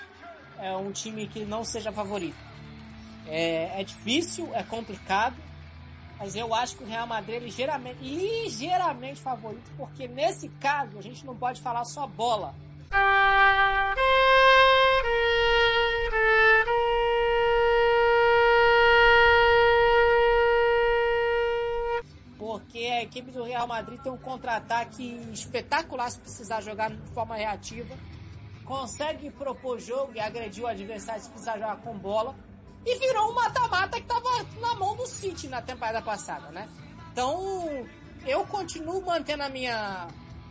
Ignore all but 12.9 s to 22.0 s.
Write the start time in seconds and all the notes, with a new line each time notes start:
12.92 G4
13.96 C5
15.03 A#4
16.11 A4
16.66 A#4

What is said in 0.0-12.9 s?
é, um time que não seja favorito. É, é difícil, é complicado, mas eu acho que o Real Madrid é ligeiramente, ligeiramente favorito, porque nesse caso a gente não pode falar só bola,